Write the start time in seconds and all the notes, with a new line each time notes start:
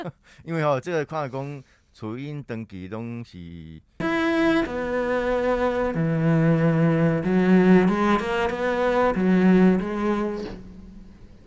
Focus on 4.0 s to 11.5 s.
4.00 E4
4.65 B3
5.94 E3
7.24 F#3
7.88 G#3
8.19 A#3
8.49 B3
9.14 F#3
9.80 G#3